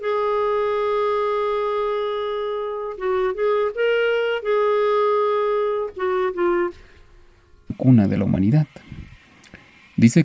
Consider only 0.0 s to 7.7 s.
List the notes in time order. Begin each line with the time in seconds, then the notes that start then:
0.00 G#4
2.97 F#4
3.34 G#4
3.74 A#4
4.42 G#4
5.96 F#4
6.33 F4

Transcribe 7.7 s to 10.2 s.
cuna de la humanidad. Dice